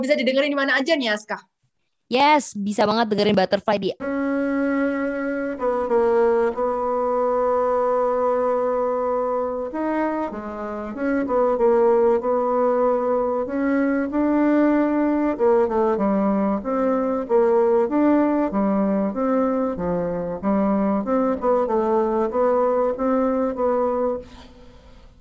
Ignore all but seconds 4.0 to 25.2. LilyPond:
\new Staff \with { instrumentName = "bassoon" } { \time 4/4 \tempo 4 = 95 cis'2~ cis'8 b8 ais4 | b1~ | b4 dis'4 gis4 cis'8 b8 | ais4 b2 cis'4 |
d'2 ais8 a8 g4 | c'4 ais4 d'4 g4 | c'4 f4 g4 c'8 b8 | a4 b4 c'4 b4 | }